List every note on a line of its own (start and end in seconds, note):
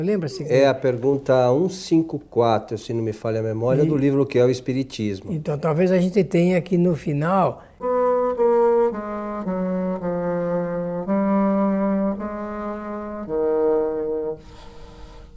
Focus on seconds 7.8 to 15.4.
7.80 8.35 B3
8.36 8.91 A#3
8.91 9.44 G#3
9.44 9.99 F#3
10.00 11.05 F3
11.05 12.14 G3
12.18 13.26 G#3
13.26 14.35 D#3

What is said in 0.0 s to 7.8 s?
Lembra-se? É a pergunta 154, se não me falha a memória, e, do livro O que é o Espiritismo. Então, talvez a gente tenha aqui no final,